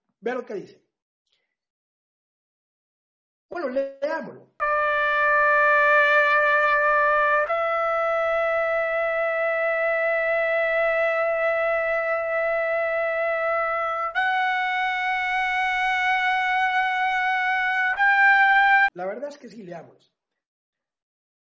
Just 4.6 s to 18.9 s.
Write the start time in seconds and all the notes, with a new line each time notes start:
4.60 D5
7.47 E5
14.14 F#5
17.96 G5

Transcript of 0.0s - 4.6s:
vea lo que dice. Bueno, leámoslo.